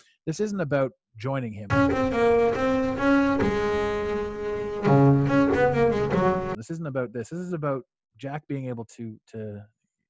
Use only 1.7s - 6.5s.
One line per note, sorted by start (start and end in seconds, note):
1.70 1.90 C#4
1.91 2.11 C4
2.11 2.54 A#3
2.55 2.97 C4
2.97 3.39 C#4
3.41 4.86 G#3
4.86 5.27 C#3
5.27 5.49 C#4
5.53 5.73 B3
5.73 5.91 A#3
5.91 6.12 G#3
6.14 6.55 F#3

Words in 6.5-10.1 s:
This isn't about this. This is about Jack being able to, to